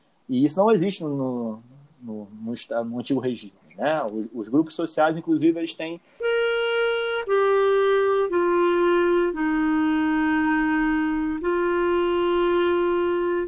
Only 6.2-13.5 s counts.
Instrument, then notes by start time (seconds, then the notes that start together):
clarinet
6.20 A#4
7.27 G4
8.29 F4
9.33 D#4
11.41 F4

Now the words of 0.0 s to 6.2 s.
E isso não existe no, no, no, no antigo regime. Né? Os, os, grupos sociais, inclusive, eles têm